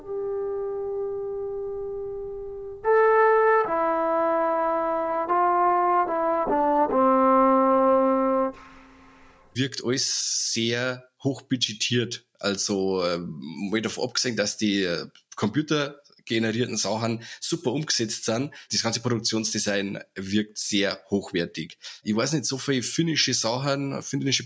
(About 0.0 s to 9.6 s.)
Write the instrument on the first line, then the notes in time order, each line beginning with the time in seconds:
trombone
0.00 G4
2.84 A4
3.67 E4
5.28 F4
6.07 E4
6.49 D4
6.91 C4